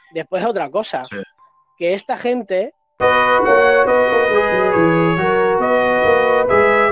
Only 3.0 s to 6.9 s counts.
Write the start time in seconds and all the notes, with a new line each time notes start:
3.00 B3 F#4 B4 D#5
3.44 A#3 C#5 F#5
3.86 B3 B4 D#5
4.11 A#3
4.28 G#3 G#4
4.51 F#3
4.71 E3 C#5
5.16 F#3 F#4 A#4
5.58 B3 B4 D#5
6.04 A#3
6.48 G#3 G#4 E5